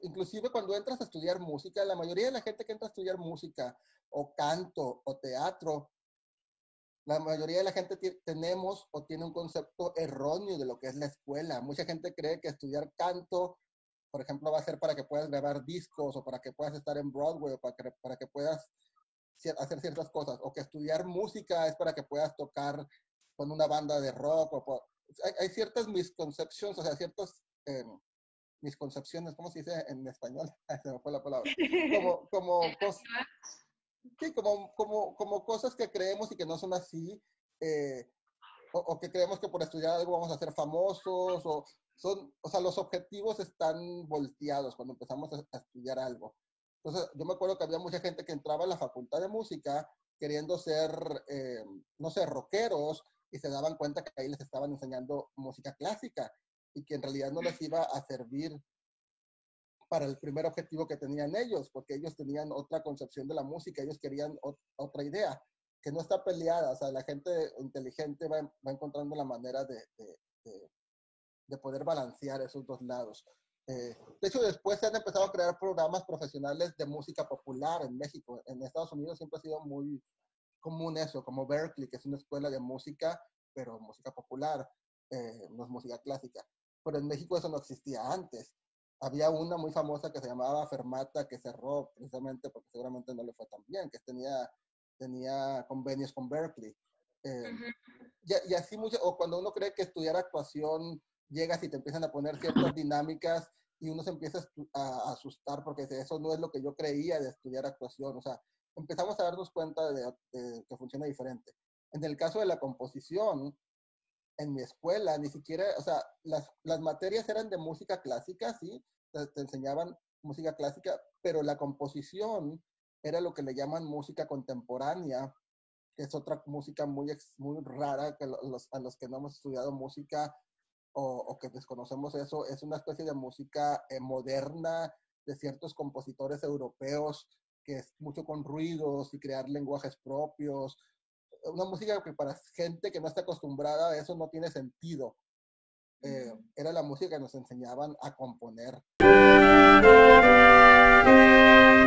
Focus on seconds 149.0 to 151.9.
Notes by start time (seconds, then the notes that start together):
149.00 G3 D4 B4 G5
149.41 E5
149.80 A3 C4 C5 F5
150.20 B3 G4 D5
151.05 C4 C5 D#5